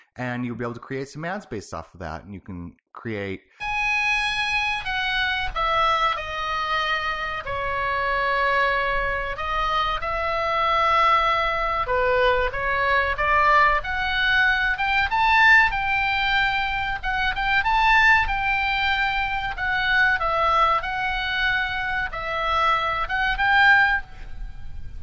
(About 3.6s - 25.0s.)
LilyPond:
\new Staff \with { instrumentName = "oboe" } { \time 4/4 \tempo 4 = 94 gis''2 fis''4 e''4 | dis''2 cis''2~ | cis''4 dis''4 e''2~ | e''4 b'4 cis''4 d''4 |
fis''4. g''8 a''4 g''4~ | g''4 fis''8 g''8 a''4 g''4~ | g''4 fis''4 e''4 fis''4~ | fis''4 e''4. fis''8 g''4 | }